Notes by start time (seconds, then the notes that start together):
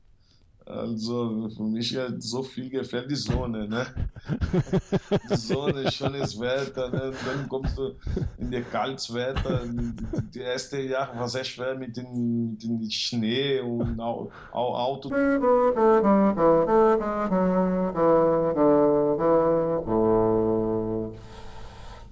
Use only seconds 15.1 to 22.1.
15.10 C#4
15.40 B3
15.75 A3
16.01 G3
16.36 E3
16.65 A3
16.99 G#3
17.29 F#3
17.93 E3
18.54 D3
19.17 E3
19.85 A2